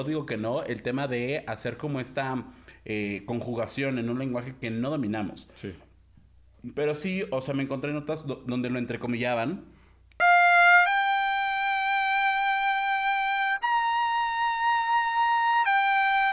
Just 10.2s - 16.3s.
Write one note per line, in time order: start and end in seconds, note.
10.20 10.86 F5
10.86 13.58 G5
13.62 15.65 A#5
15.65 16.33 G5